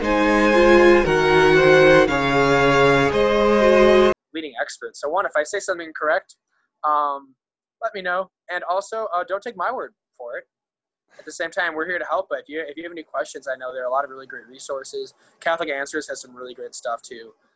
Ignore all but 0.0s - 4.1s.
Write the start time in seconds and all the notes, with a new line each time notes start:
0.00 G#3 D#4 C5 G#5
0.53 F4
1.04 D#3 F#4 A#4 F#5
1.55 C5
2.07 C#3 G#4 C#5 F5
3.12 G#3 C5 D#5
3.60 F#4